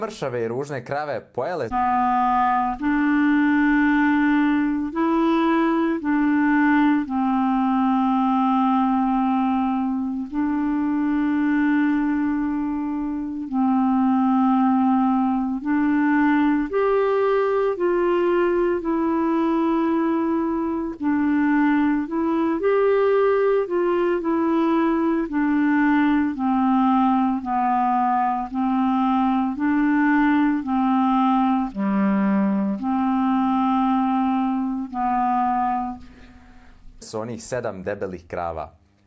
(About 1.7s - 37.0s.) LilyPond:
\new Staff \with { instrumentName = "clarinet" } { \time 4/4 \tempo 4 = 56 b4 d'2 e'4 | d'4 c'2. | d'2. c'4~ | c'4 d'4 g'4 f'4 |
e'2 d'4 e'8 g'8~ | g'8 f'8 e'4 d'4 c'4 | b4 c'4 d'4 c'4 | g4 c'2 b4 | }